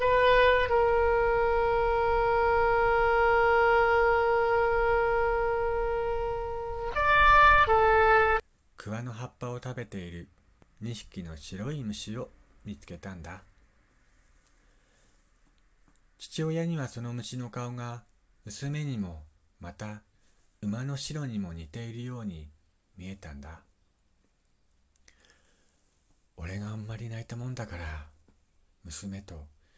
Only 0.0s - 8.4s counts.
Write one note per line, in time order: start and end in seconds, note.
0.00 0.69 B4
0.69 6.91 A#4
6.94 7.67 D5
7.67 8.40 A4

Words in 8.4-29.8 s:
桑の葉っぱを食べている 2匹の白い虫を 見つけたんだ。父親にはその虫の顔が娘にもまた馬の白にも似ているように見えたんだ。俺があんまり泣いたもんだから、娘と